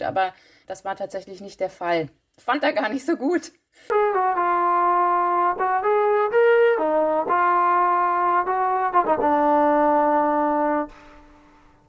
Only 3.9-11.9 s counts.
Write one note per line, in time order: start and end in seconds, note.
3.90 4.14 G#4
4.14 4.36 F#4
4.36 5.56 F4
5.58 5.82 F#4
5.83 6.31 G#4
6.31 6.78 A#4
6.78 7.26 D#4
7.28 8.46 F4
8.46 8.93 F#4
8.93 9.05 F4
9.05 9.17 D#4
9.20 10.88 D4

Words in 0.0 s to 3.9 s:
Aber das war tatsächlich nicht der Fall. Fand er gar nicht so gut.